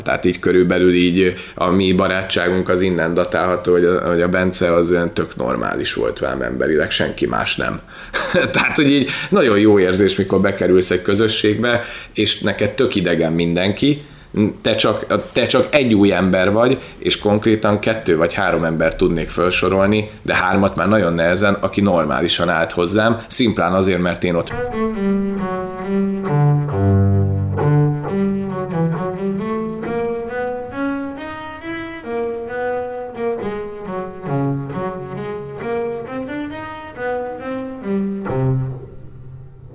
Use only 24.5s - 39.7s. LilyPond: \new Staff \with { instrumentName = "double bass" } { \time 4/4 \tempo 4 = 135 b8 a8 g4 fis4 g4 | d4 g,2 d4 | g4 fis8 e8 fis8 g8 a4 | ais4 b4 cis'4 dis'4 |
e'4 ais4 b4. ais8 | gis4 fis4 cis4 fis4 | gis4 ais4 c'8 d'8 dis'4 | b4 c'4 g4 c4 | }